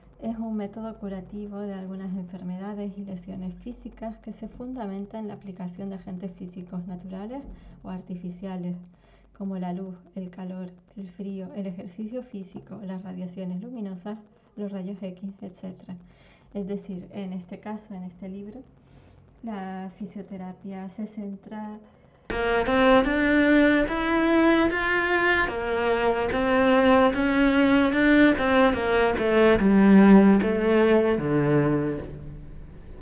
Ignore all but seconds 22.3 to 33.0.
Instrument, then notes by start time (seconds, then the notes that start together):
cello
22.30 A#3
22.66 C4
23.04 D4
23.88 E4
24.70 F4
25.47 A#3
26.32 C4
27.13 C#4
27.93 D4
28.38 C4
28.73 A#3
29.18 A3
29.59 G3
30.42 A3
31.17 D3